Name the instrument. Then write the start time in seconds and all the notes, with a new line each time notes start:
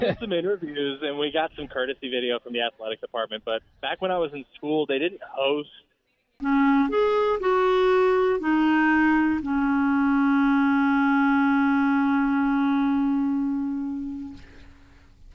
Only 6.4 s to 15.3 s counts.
clarinet
6.40 C#4
6.89 G#4
7.40 F#4
8.39 D#4
9.42 C#4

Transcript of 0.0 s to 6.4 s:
did some interviews and we got some courtesy video from the athletic department. But back when I was in school, they didn't host